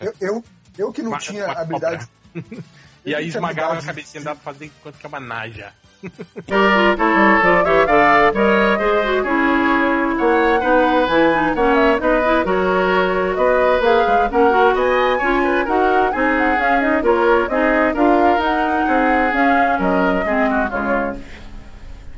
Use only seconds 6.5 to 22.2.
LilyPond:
<<
  \new Staff \with { instrumentName = "flute" } { \time 4/4 \tempo 4 = 131 d''4 cis''4 d''8 e''8 f''4 | dis''2 cis''2 | fis''2 gis''4 fis''8 e''8 | dis''4 cis''2 dis''4 |
f''4 fis''4 gis''2 | fis''4 gis''8 fis''8 f''8 dis''8 cis''4 | dis''4 f''4 fis''2 | f''4 dis''2 cis''4 | }
  \new Staff \with { instrumentName = "oboe" } { \time 4/4 ais'4 a'4. cis''8 d''4 | cis''4 c''4 gis'2 | cis''4 b'2 cis''4 | b'4 ais'2 b'4~ |
b'4 ais'4 dis''4 cis''8 b'8 | ais'4 gis'2 ais'4 | gis'4 ais'2 gis'4~ | gis'4 ais'4 gis'8 fis'8 f'4 | }
  \new Staff \with { instrumentName = "clarinet" } { \time 4/4 g'8 f'8 e'4 f'8 g'8 a'4 | ais'4 gis'8 fis'8 e'2~ | e'4 dis'4 e'8 dis'8 cis'4 | dis'8 e'8 fis'2. |
gis'4 cis'8 fis'4. f'4 | fis'4 dis'4 cis'8 dis'8 f'4 | dis'4 f'4 dis'2 | cis'2 c'4 gis4 | }
  \new Staff \with { instrumentName = "bassoon" } { \time 4/4 g4 a8 g8 f8 e8 d4 | g4 gis4 cis'2 | ais4 b4 e4 ais4 | b4 fis2 b4 |
ais8 gis8 ais4 b4 cis'4 | dis'4 c'4 cis'4 ais4 | c'4 d'4 dis'4 c'4 | cis'4 fis4 gis4 cis4 | }
>>